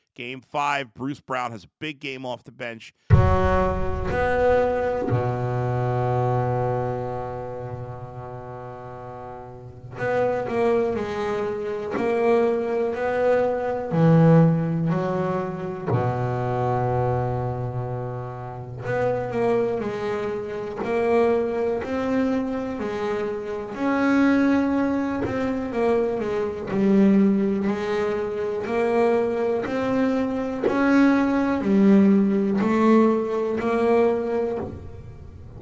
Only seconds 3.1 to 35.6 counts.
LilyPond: \new Staff \with { instrumentName = "double bass" } { \time 4/4 \tempo 4 = 61 fis4 b4 b,2~ | b,2. b8 ais8 | gis4 ais4 b4 e4 | fis4 b,2. |
b8 ais8 gis4 ais4 c'4 | gis4 cis'4. c'8 ais8 gis8 | g4 gis4 ais4 c'4 | cis'4 g4 a4 ais4 | }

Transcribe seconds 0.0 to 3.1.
Game five, Bruce Brown has a big game off the bench,